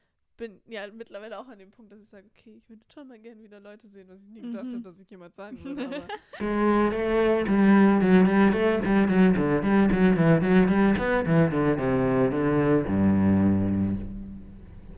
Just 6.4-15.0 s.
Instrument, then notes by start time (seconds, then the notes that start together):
cello
6.40 G#3
6.91 A3
7.47 G3
8.01 F#3
8.26 G3
8.52 A3
8.84 G3
9.08 F#3
9.37 D3
9.62 G3
9.92 F#3
10.16 E3
10.41 F#3
10.68 G3
10.98 B3
11.25 E3
11.51 D3
11.78 C3
12.30 D3
12.87 G2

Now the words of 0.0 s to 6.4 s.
bin ja mittlerweile auch an dem Punkt, dass ich sage, okay, ich würde schon mal gerne wieder Leute sehen, was ich nie gedacht Mhm. hätte, dass ich jemand sagen würde. Aber,